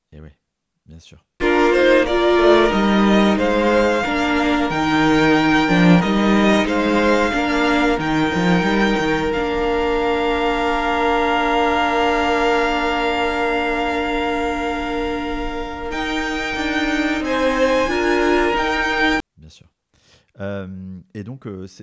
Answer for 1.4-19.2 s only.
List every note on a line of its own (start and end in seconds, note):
1.40 2.37 A#3
1.40 1.73 D4
1.40 2.04 F4
1.40 1.72 A#4
1.72 2.07 D#4
1.72 2.05 C5
2.06 2.69 F4
2.06 3.37 A#4
2.06 2.72 D5
2.37 2.70 A3
2.69 3.37 G3
2.69 4.01 D#4
2.69 3.38 D#5
3.37 4.03 G#3
3.37 4.03 C5
3.37 4.69 F5
4.03 4.70 A#3
4.03 4.71 D4
4.03 6.66 A#4
4.69 5.68 D#3
4.69 5.67 D#4
4.69 6.01 G5
5.67 6.01 F3
5.67 6.00 D4
6.01 6.64 G3
6.01 7.31 D#4
6.01 6.67 D#5
6.64 7.30 G#3
6.64 7.32 C5
6.64 7.99 F5
7.31 7.98 A#3
7.31 7.97 D4
7.31 17.23 A#4
7.98 8.31 D#3
7.98 9.30 D#4
7.98 9.32 G5
8.35 8.62 F3
8.62 8.95 G3
8.99 9.32 D#3
9.32 15.92 A#3
9.32 15.90 D4
9.32 15.90 F5
15.90 17.88 D#4
15.90 16.56 D#4
15.90 17.22 G5
16.56 17.20 D4
17.20 17.86 C4
17.20 17.90 C5
17.20 18.56 G#5
17.87 18.53 D4
17.87 18.54 F4
17.87 19.20 A#4
18.54 19.20 D#4
18.54 19.20 G5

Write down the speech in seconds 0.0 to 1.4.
Et eh oui, bien sûr,